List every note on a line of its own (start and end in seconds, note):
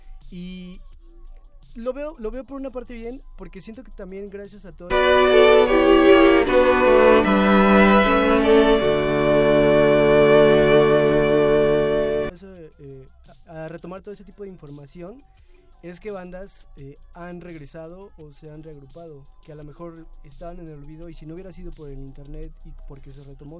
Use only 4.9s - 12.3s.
4.90 6.06 B3
4.90 5.66 F#4
4.90 5.27 B4
4.90 5.66 D5
5.31 5.68 A4
5.66 6.45 E4
5.66 6.46 G4
5.66 6.44 C#5
6.11 6.47 A#3
6.45 6.85 B3
6.45 8.00 D4
6.45 7.24 F#4
6.45 7.24 B4
6.85 7.24 A3
7.24 8.03 G3
7.24 8.40 B4
7.24 8.41 E5
8.04 8.81 A3
8.04 8.79 C#4
8.40 8.79 A4
8.40 12.30 D5
8.79 12.30 D3
8.79 12.30 A3
8.79 12.30 F#4